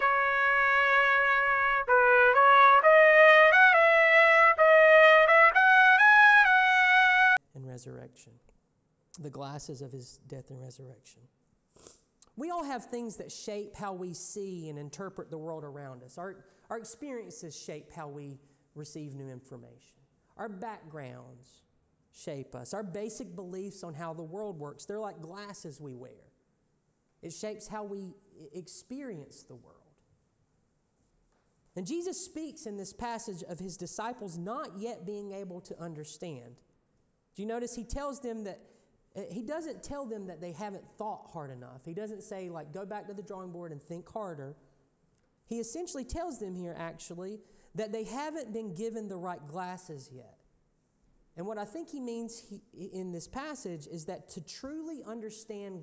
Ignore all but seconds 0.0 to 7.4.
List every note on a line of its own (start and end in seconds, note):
0.00 1.86 C#5
1.87 2.34 B4
2.34 2.81 C#5
2.82 3.52 D#5
3.52 3.73 F#5
3.73 4.55 E5
4.57 5.27 D#5
5.27 5.50 E5
5.54 5.98 F#5
5.98 6.45 G#5
6.45 7.37 F#5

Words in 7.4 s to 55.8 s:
and resurrection. The glasses of his death and resurrection. We all have things that shape how we see and interpret the world around us. Our, our experiences shape how we receive new information. Our backgrounds, shape us. Our basic beliefs on how the world works, they're like glasses we wear. It shapes how we experience the world. And Jesus speaks in this passage of his disciples not yet being able to understand. Do you notice he tells them that uh, he doesn't tell them that they haven't thought hard enough. He doesn't say, like, go back to the drawing board and think harder. He essentially tells them here, actually, that they haven't been given the right glasses yet. And what I think he means he, in this passage is that to truly understand